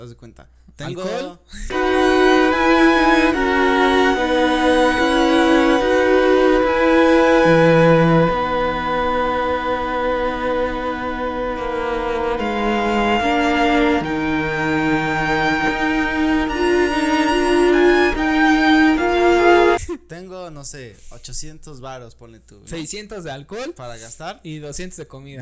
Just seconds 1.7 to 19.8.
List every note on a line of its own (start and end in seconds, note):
1.70 2.52 D#4
1.70 2.52 F#4
1.70 3.34 B4
1.70 2.52 F#5
2.52 3.34 E4
2.52 2.94 E4
2.52 3.32 G#5
2.94 3.34 D#4
3.32 4.16 C#4
3.32 4.14 F#4
3.32 4.16 A#4
3.32 6.61 F#5
4.14 4.96 B3
4.14 4.98 D#4
4.14 13.21 B4
4.98 5.80 C#4
4.98 5.80 E4
5.80 6.62 D#4
5.80 6.63 F#4
6.62 7.44 E4
6.62 8.27 E4
6.62 8.28 G#5
7.45 8.27 E3
8.27 11.56 B3
8.27 13.20 D#4
8.27 12.38 F#5
11.56 12.38 A#3
12.38 13.20 G#3
12.38 14.03 F5
13.20 14.01 A#3
13.20 14.03 D4
13.20 19.37 A#4
14.01 15.65 D#3
14.01 16.50 D#4
14.01 16.48 G5
15.69 16.48 D#4
16.48 18.12 D4
16.48 17.72 A#5
16.54 16.90 F4
16.90 17.30 D#4
17.30 18.12 F4
17.72 18.13 G#5
18.14 18.97 D#4
18.14 18.97 G5
18.97 19.77 A#3
18.97 19.77 F4
18.97 19.77 F5
19.37 19.77 G#4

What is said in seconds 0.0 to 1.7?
Haz de cuenta. Tengo, ¿Alcohol?